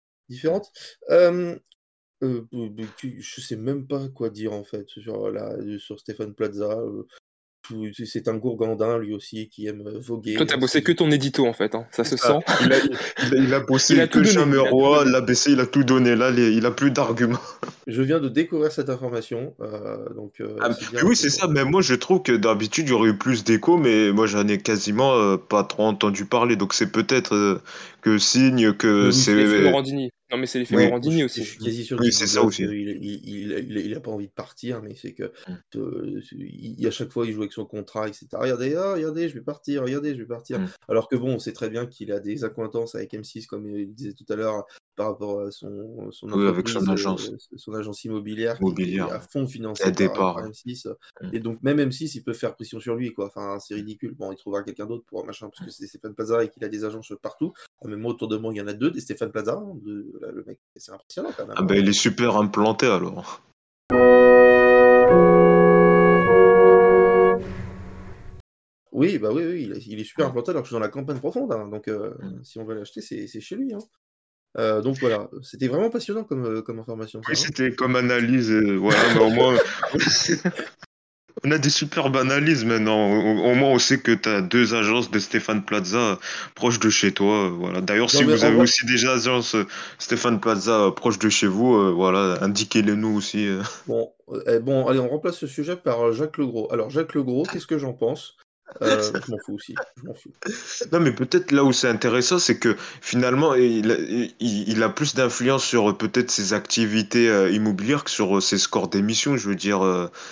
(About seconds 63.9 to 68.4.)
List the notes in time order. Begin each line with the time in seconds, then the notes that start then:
63.90 B3 F#4 D#5
63.97 B3
65.06 F3 G#4 C#5
66.24 F#3 A#3 F#4